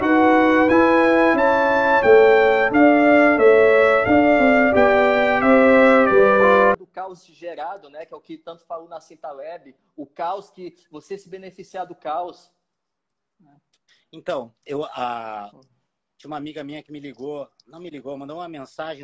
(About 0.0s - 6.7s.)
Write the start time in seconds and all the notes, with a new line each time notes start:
0.00 D#4 F#4 B4 F#5
0.69 E4 G#5
1.33 C#4 C#5 A5
2.02 A3 A4 G5
2.71 D4 D5 F5
3.37 A3 C#5 E5
4.05 D4 D5 F5
4.38 C4
4.71 B3 G4 G5
5.41 C4 C5 E5
6.06 G3 B4 D5
6.41 F4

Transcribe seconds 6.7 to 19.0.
do caos gerado, né, que é o que tanto falou na Cinta Lab, o caos que você se beneficiar do caos. Então, eu a... tinha uma amiga minha que me ligou, não me ligou, mandou uma mensagem